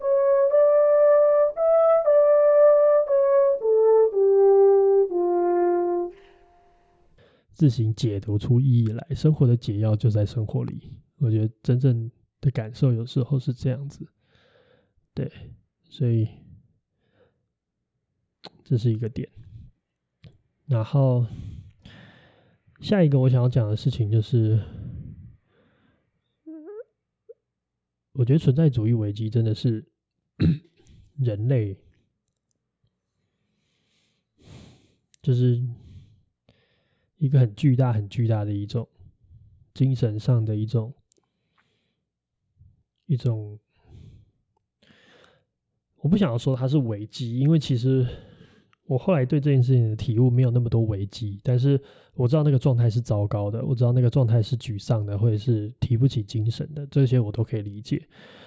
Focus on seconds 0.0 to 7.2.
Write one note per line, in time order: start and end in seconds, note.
0.00 0.50 C#5
0.50 1.53 D5
1.56 2.05 E5
2.05 3.07 D5
3.07 3.58 C#5
3.61 4.12 A4
4.12 5.10 G4
5.10 6.12 F4